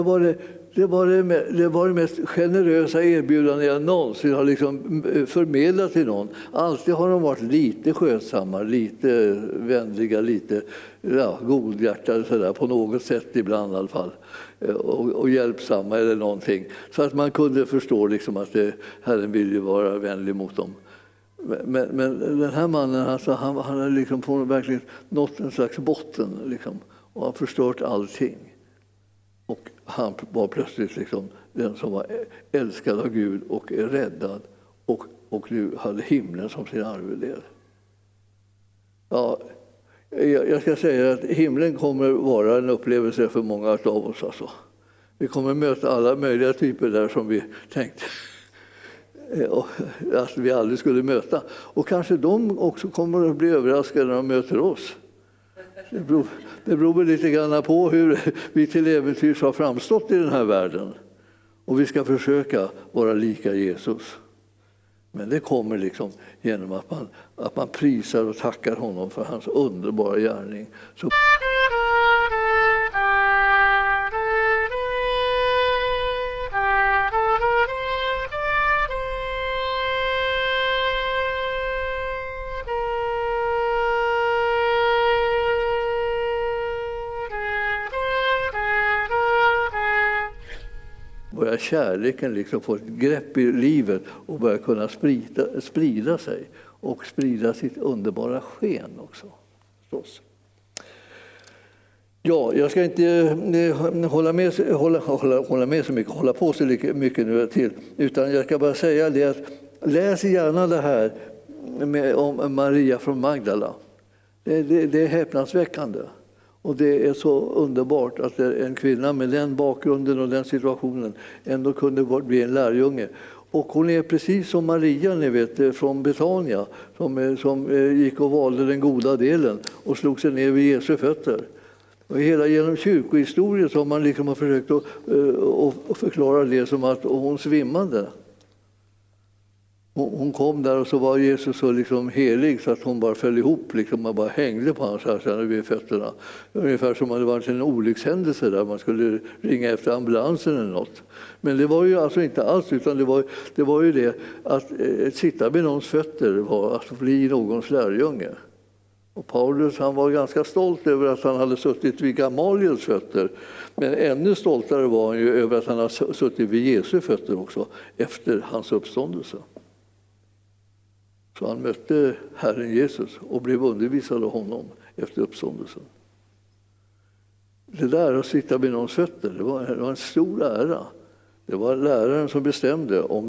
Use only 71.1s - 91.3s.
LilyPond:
\new Staff \with { instrumentName = "oboe" } { \time 4/4 \tempo 4 = 100 d''8 c''8 ais'4 a'4 g'4~ | g'4 a'4 b'2~ | b'4 g'4 a'8 ais'8 c''4 | d''4 c''2.~ |
c''2.~ c''16 ais'8.~ | ais'1~ | ais'2. gis'4 | c''4 gis'4 ais'4 gis'4 | }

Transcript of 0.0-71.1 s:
var det, det, var det, det var det mest generösa erbjudande jag någonsin har liksom eh, förmedlat till någon. Alltid har de varit lite skötsamma, lite vänliga, lite ja, godhjärtade sådär, på något sätt ibland i alla fall. Eh, och, och hjälpsamma eller någonting. Så att man kunde förstå liksom att det, Herren ville vara vänlig mot dem. Men, men den här mannen alltså, han, han har liksom verkligen nått en slags botten liksom, och har förstört allting. Han var plötsligt liksom den som var älskad av Gud och räddad och, och nu hade himlen som sin arvedel. Ja, jag ska säga att himlen kommer vara en upplevelse för många av oss. Alltså. Vi kommer möta alla möjliga typer där som vi tänkte eh, att vi aldrig skulle möta. Och kanske de också kommer att bli överraskade när de möter oss. Det beror, det beror lite grann på hur vi till äventyrs har framstått i den här världen. Och vi ska försöka vara lika Jesus. Men det kommer liksom genom att man, att man prisar och tackar honom för hans underbara gärning. Så